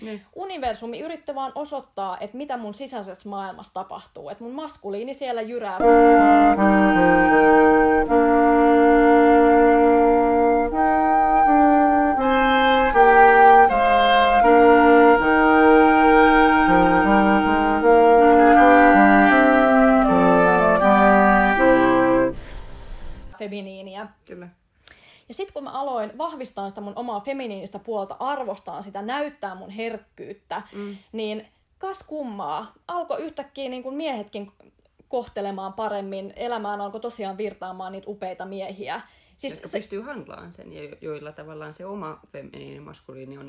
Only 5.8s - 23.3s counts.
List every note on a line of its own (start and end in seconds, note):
5.80 6.18 A#3
5.80 6.56 D4
5.80 12.18 A#4
5.80 6.55 F5
6.18 6.55 G#3
6.55 6.93 G3
6.55 8.06 D#4
6.55 8.05 G5
6.94 7.29 F3
7.29 8.04 D#3
8.07 10.71 A#3
8.07 10.68 D4
8.07 10.70 F5
10.68 14.42 D#4
10.68 11.45 D#4
10.68 12.19 G5
11.45 12.16 D4
12.16 12.91 C4
12.16 12.93 C5
12.16 12.94 G#5
12.93 13.68 A#3
12.93 13.68 G4
12.93 13.69 G5
13.68 14.41 G#3
13.68 14.42 C5
13.68 15.19 F5
14.41 15.16 A#3
14.41 15.17 D4
14.41 18.36 A#4
15.19 16.66 D#3
15.19 18.17 D#4
15.19 17.82 G5
16.66 17.03 F3
17.03 17.40 G3
17.45 17.81 G#3
17.81 18.56 A#3
17.81 19.30 F5
18.17 19.67 D4
18.37 18.55 G#4
18.55 18.93 B3
18.55 20.05 G4
18.93 19.29 G3
19.29 20.04 C4
19.29 20.03 E5
19.68 20.43 C4
20.03 20.82 F3
20.03 20.79 A4
20.03 21.53 D5
20.43 20.59 B3
20.59 20.78 A3
20.79 21.55 G3
20.79 21.56 B3
20.79 22.29 G4
21.55 22.30 C3
21.55 22.31 E4
21.55 22.33 C5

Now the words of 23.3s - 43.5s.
feminiiniä, Kyllä. ja sitten kun mä aloin vahvistaa sitä mun omaa feminiinistä puolta, arvostaa sitä, näyttää mun herkkyyttä, mm. niin kas kummaa, alkoi yhtäkkiä niin kuin miehetkin kohtelemaan paremmin, elämään alkoi tosiaan virtaamaan niitä upeita miehiä. Siis Jotka se, pystyy handlaamaan sen ja jo- joilla tavallaan se oma feminiini maskuliini on